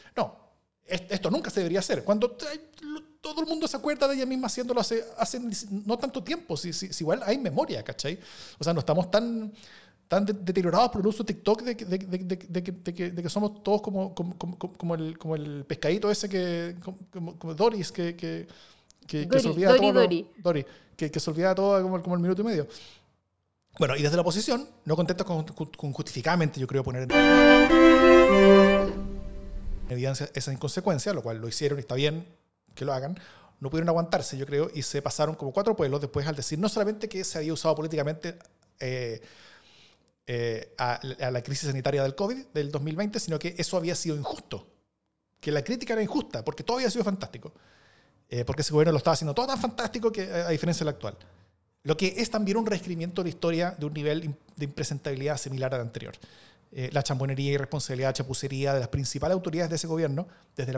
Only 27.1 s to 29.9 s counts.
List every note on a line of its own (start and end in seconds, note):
27.10 27.69 B3
27.10 27.69 D4
27.10 27.68 D5
27.10 27.69 G5
27.68 28.27 C4
27.68 27.98 E4
27.68 28.85 C5
27.68 28.28 E5
28.00 28.27 F4
28.27 28.86 G3
28.27 28.85 G4
28.27 28.90 D5